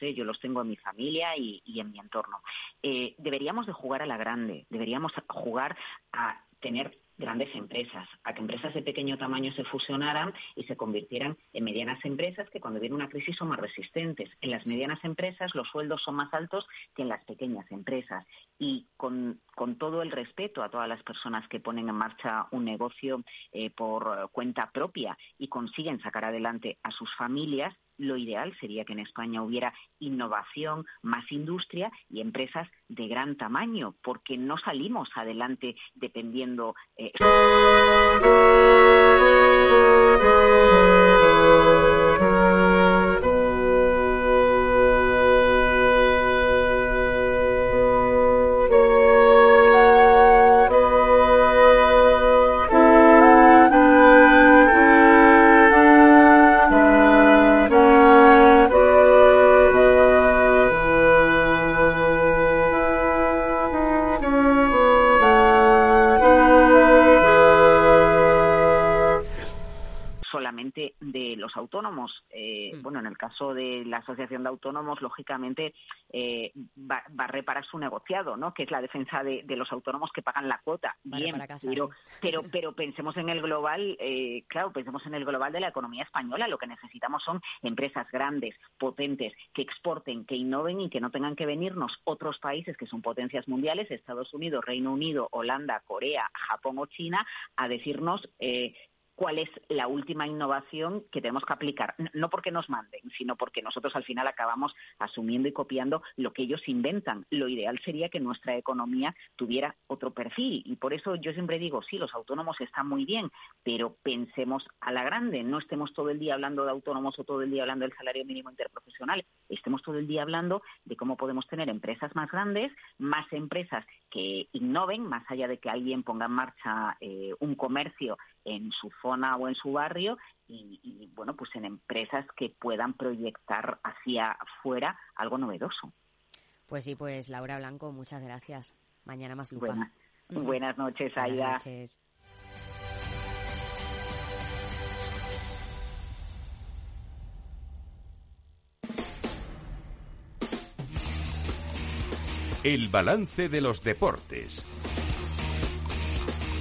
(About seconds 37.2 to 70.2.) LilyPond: <<
  \new Staff \with { instrumentName = "flute" } { \time 4/4 \tempo 4 = 60 dis''4 e''4 dis''2 | cis''2 dis''2~ | dis''2.~ dis''8 cis''8~ | cis''8 fis''4 dis''2 e''8 |
fis''8 g''2 fis''4 e''8~ | e''8 fis''4 d''4 dis''4 gis''8~ | gis''1 | fis''4. e''2~ e''8 | }
  \new Staff \with { instrumentName = "oboe" } { \time 4/4 b'4 cis''2 b'4~ | b'4 ais'4 b'2~ | b'2.~ b'8 cis''8~ | cis''4. b'2 a'8~ |
a'8 b'4 a'2 b'8~ | b'8 cis''4 b'2~ b'8~ | b'2. cis''4~ | cis''4 b'2. | }
  \new Staff \with { instrumentName = "clarinet" } { \time 4/4 gis'4 fis'2 gis'4~ | gis'4 fis'2.~ | fis'1~ | fis'2.~ fis'8 e'8~ |
e'8 d'4 e'4 d'4.~ | d'8 cis'4 fis'2 e'8~ | e'1~ | e'4 dis'4 gis'2 | }
  \new Staff \with { instrumentName = "bassoon" } { \time 4/4 gis4 ais4 b8 ais8 gis8 fis8 | e4 fis4 b,2~ | b,2~ b,8 b4 ais8~ | ais4. b2 c'8~ |
c'8 b4 cis'4 d'4 gis8~ | gis8 ais4 b4 b,4 e8~ | e4. e'4 dis'8 cis'8 b8 | a4 b4 e2 | }
>>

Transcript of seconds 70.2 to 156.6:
solamente de los autónomos. Eh, mm. Bueno, en el caso de la Asociación de Autónomos, lógicamente eh, va, a reparar su negociado, ¿no? Que es la defensa de, los autónomos que pagan la cuota. Bien, pero, pero, pero pensemos en el global, claro, pensemos en el global de la economía española. Lo que necesitamos son empresas grandes, potentes, que exporten, que innoven y que no tengan que venirnos otros países que son potencias mundiales, Estados Unidos, Reino Unido, Holanda, Corea, Japón o China, a decirnos eh, cuál es la última innovación que tenemos que aplicar. No porque nos manden, sino porque nosotros al final acabamos asumiendo y copiando lo que ellos inventan. Lo ideal sería que nuestra economía tuviera otro perfil. Y por eso yo siempre digo, sí, los autónomos están muy bien, pero pensemos a la grande. No estemos todo el día hablando de autónomos o todo el día hablando del salario mínimo interprofesional. Estemos todo el día hablando de cómo podemos tener empresas más grandes, más empresas que innoven, más allá de que alguien ponga en marcha eh, un comercio en su zona o en su barrio y, bueno, pues en empresas que puedan proyectar hacia afuera algo novedoso. Pues sí, pues Laura Blanco, muchas gracias. Mañana más lupa. buenas noches, Aida. Buenas noches. El balance de los deportes.